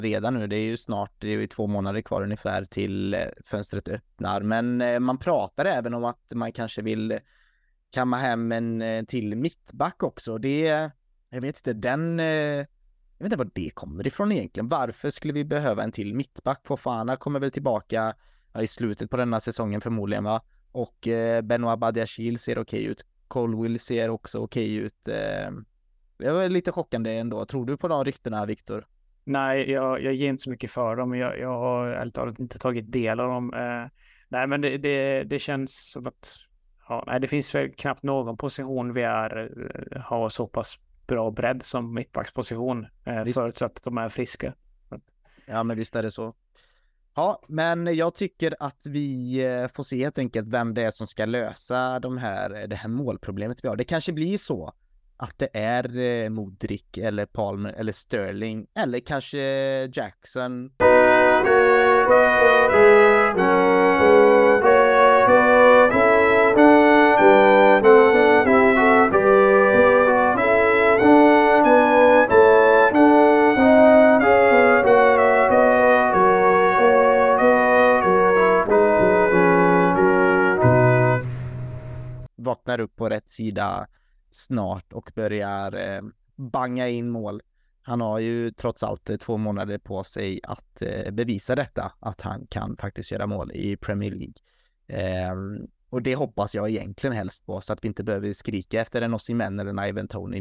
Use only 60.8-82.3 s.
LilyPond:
<<
  \new Staff \with { instrumentName = "trumpet" } { \time 4/4 \tempo 4 = 94 b'4 cis''4 dis''4 e''4 | fis''2 cis''4 d''4 | e''4 fis''4 g''4 fis''4 | e''4 d''2 e''4 |
fis''4 gis''4 a''4 fis''4~ | fis''4 f''4 fis''8 e''8 dis''4 | cis''2 dis''4 cis''4 | b'2 ais'4 b'4 | }
  \new Staff \with { instrumentName = "horn" } { \time 4/4 fis'2 b'2 | ais'4 b'4 cis''4 b'4 | a'2 b'4 a'4 | g'8 a'8 b'2 a'4~ |
a'4 b'4 cis''4 a'4 | dis''4 cis''2~ cis''8 b'8 | ais'4 cis''4 b'4 ais'4 | gis'2 fis'2 | }
  \new Staff \with { instrumentName = "trombone" } { \time 4/4 dis'4 fis'2 gis'4 | cis'2 fis'2 | e'4 d'2 c'8 d'8 | e'8 fis'8 g'4. fis'8 e'4 |
d'2 e'4 d'4 | dis'4 gis'4 fis'2~ | fis'2.~ fis'8 e'8 | dis'4 cis'2 dis'4 | }
  \new Staff \with { instrumentName = "tuba" } { \time 4/4 b4 ais4 b8 ais8 gis4 | fis4 gis4 ais4 b4 | cis'4 d'4 g4 a8 b8 | c'4 g4 b4 cis'4 |
d'4 b4 a4 d'4 | c'4 cis'8 b8 ais4 b4 | fis4 ais4 b4 fis4 | gis8 fis8 f4 fis4 b,4 | }
>>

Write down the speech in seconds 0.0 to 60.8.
redan nu. Det är ju snart, det är ju två månader kvar ungefär till eh, fönstret öppnar. Men eh, man pratar även om att man kanske vill kamma hem en eh, till mittback också. Det, jag vet inte, den, jag vet inte var det kommer ifrån egentligen. Varför skulle vi behöva en till mittback? Fofana kommer väl tillbaka i slutet på denna säsongen förmodligen va? Och Benoit Badiachil ser okej ut. Colwill ser också okej ut. Det var lite chockande ändå. Tror du på de ryktena, Viktor? Nej, jag, jag ger inte så mycket för dem. Jag, jag har ärligt talat inte tagit del av dem. Eh, nej, men det, det, det känns som att ja, nej, det finns väl knappt någon position vi är, eh, har så pass bra bredd som mittbacksposition, eh, förutsatt att de är friska. Ja, men visst är det så. Ja, men jag tycker att vi eh, får se helt enkelt vem det är som ska lösa de här, det här målproblemet vi har. Det kanske blir så att det är eh, Modric eller Palmer eller Sterling eller kanske Jackson